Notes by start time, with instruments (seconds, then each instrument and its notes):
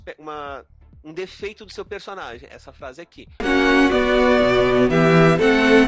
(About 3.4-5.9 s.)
3.40 cello A#3, viola C#4, violin F#4 F#5
3.91 viola B3, cello B3, violin D5
4.42 cello B2
4.89 cello E3, violin G4 E5
5.37 cello A3, viola C4, violin A4 F#5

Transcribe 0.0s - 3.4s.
uma, um defeito do seu personagem? Essa frase aqui.